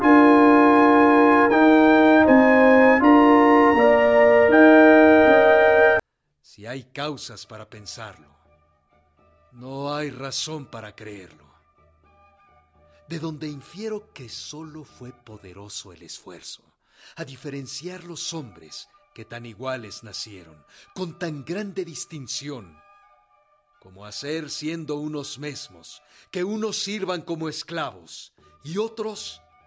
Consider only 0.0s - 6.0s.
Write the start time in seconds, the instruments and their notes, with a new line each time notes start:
0.00 tuba D4, trombone F4, horn A#4, trumpet G#5
1.50 tuba D#4, trombone D#4, trumpet G5
2.24 tuba C4, horn C5, trumpet G#5
2.99 tuba D4, trombone F4, horn A#4, trumpet A#5
3.73 tuba A#3, trombone A#4, horn D5
4.48 tuba D#4, horn D#5, trumpet G5
5.26 tuba C#4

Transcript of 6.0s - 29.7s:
si hay causas para pensarlo, no hay razón para creerlo. De donde infiero que solo fue poderoso el esfuerzo a diferenciar los hombres que tan iguales nacieron, con tan grande distinción, como hacer siendo unos mismos, que unos sirvan como esclavos y otros